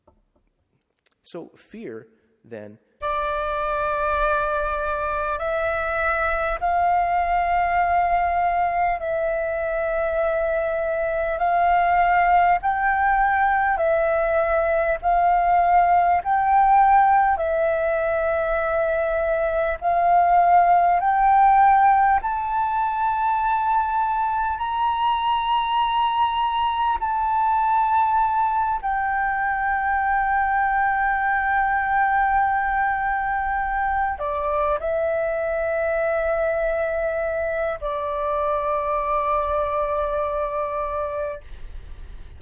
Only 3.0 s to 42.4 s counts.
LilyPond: \new Staff \with { instrumentName = "flute" } { \time 4/4 \tempo 4 = 50 d''2 e''4 f''4~ | f''4 e''2 f''4 | g''4 e''4 f''4 g''4 | e''2 f''4 g''4 |
a''2 ais''2 | a''4. g''2~ g''8~ | g''2 d''8 e''4.~ | e''4 d''2. | }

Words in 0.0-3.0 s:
So fear, then,